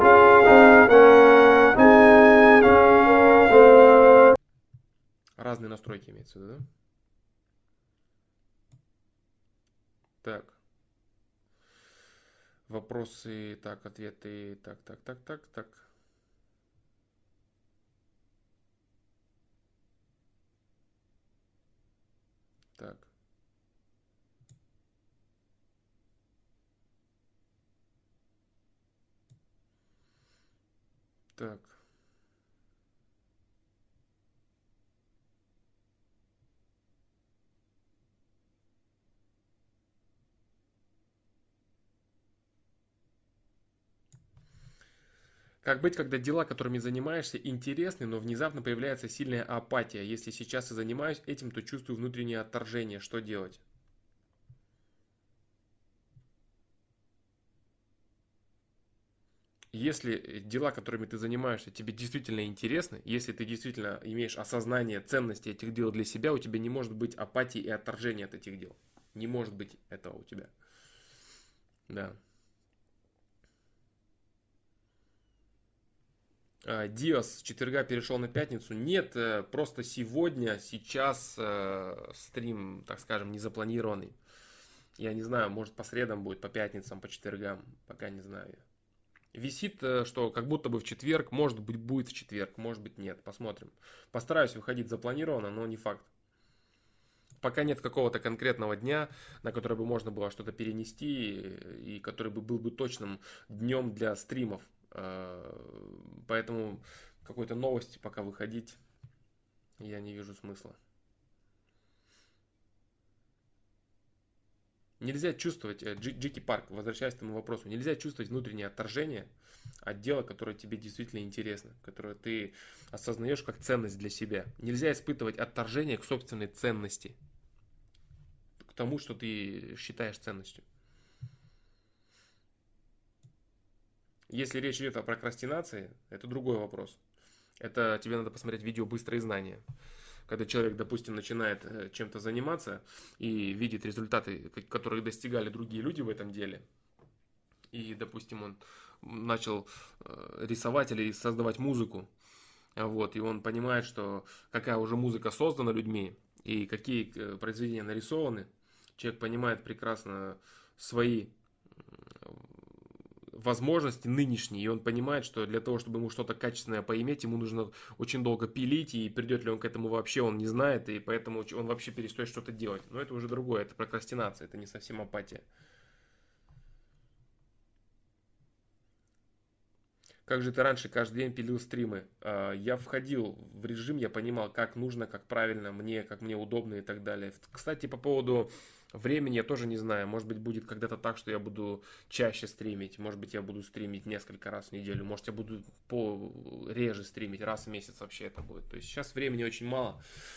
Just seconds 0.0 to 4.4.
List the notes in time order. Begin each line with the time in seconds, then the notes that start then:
0.00 C#4 F4 G#4 F5
0.45 C4 D#4
0.87 A#3 C#4 A#4 F#5
1.75 C4 D#4 G#4 G#5
2.62 C#4 F5
3.06 A#4
3.49 A3 C4 C5